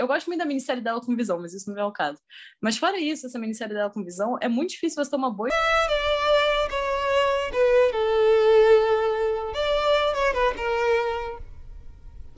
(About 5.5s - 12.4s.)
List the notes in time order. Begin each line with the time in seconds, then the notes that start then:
5.50 E5
5.87 D5
6.70 C#5
7.53 B4
7.92 A4
9.53 D5
10.14 C#5
10.33 B4
10.56 A#4